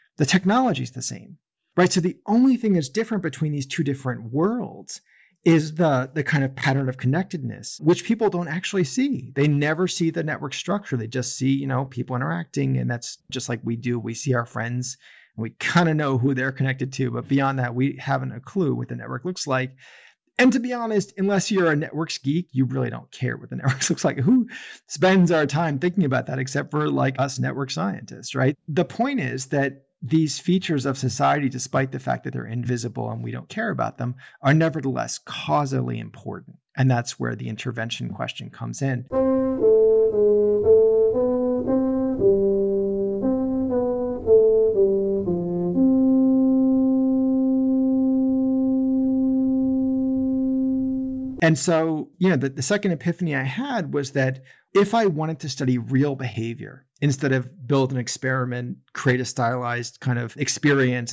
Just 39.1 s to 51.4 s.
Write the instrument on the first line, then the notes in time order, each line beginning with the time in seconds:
tuba
39.12 C4
39.60 A3
40.11 G#3
40.63 A3
41.13 B3
41.66 C4
42.19 G3
43.21 C4
43.69 B3
44.25 A3
44.74 G3
45.26 F3
45.74 C4